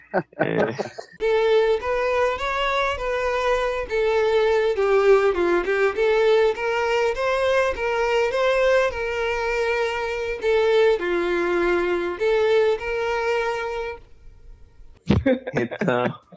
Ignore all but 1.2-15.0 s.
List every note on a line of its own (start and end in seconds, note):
1.20 1.79 A4
1.80 2.38 B4
2.38 2.97 C#5
2.97 3.86 B4
3.89 4.76 A4
4.76 5.34 G4
5.34 5.64 F4
5.65 5.94 G4
5.95 6.54 A4
6.55 7.14 A#4
7.15 7.74 C5
7.75 8.31 A#4
8.31 8.90 C5
8.90 10.39 A#4
10.42 10.99 A4
10.99 12.18 F4
12.18 12.78 A4
12.79 13.97 A#4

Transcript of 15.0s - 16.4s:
então.